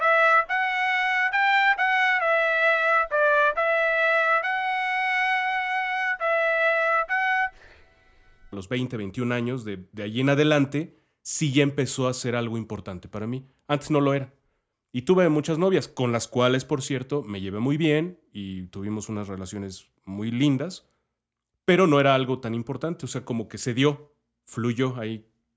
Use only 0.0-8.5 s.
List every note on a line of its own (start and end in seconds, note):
0.00 0.44 E5
0.48 1.32 F#5
1.32 1.76 G5
1.77 2.20 F#5
2.20 3.08 E5
3.10 3.55 D5
3.56 4.42 E5
4.42 6.19 F#5
6.19 7.07 E5
7.08 7.52 F#5